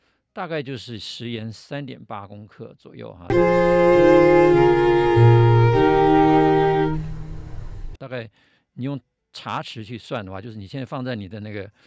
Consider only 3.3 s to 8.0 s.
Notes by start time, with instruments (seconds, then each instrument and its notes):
3.30 tuba F3, viola F4, flute G#4, violin C5
3.94 tuba D#3
4.52 tuba C#3, violin A#4
5.15 tuba A#2
5.71 tuba D#3, viola D#4, flute G4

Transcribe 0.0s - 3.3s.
大概就是食盐三点八公克左右哈。